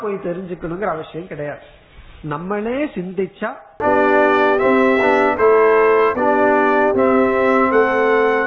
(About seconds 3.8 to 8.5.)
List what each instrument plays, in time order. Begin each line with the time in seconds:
3.80 tuba B3, trombone D4, horn G4, trumpet D5
4.58 trombone C4, tuba C4, trumpet E5
5.01 tuba B3, trombone D4
5.35 tuba A3, trombone E4, horn A4, trumpet C5
6.14 tuba B3, trombone D4, horn G4, trumpet D5
6.94 tuba C4, trombone C4, trumpet E5
7.71 tuba A3, horn A4, trumpet F#5